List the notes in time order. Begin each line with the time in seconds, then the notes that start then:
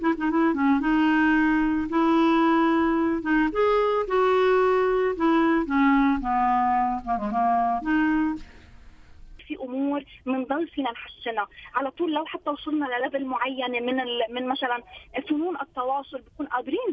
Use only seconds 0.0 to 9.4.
0.00 E4
0.17 D#4
0.30 E4
0.54 C#4
0.80 D#4
1.89 E4
3.22 D#4
3.52 G#4
4.07 F#4
5.16 E4
5.65 C#4
6.20 B3
7.04 A#3
7.17 G#3
7.30 A#3
7.81 D#4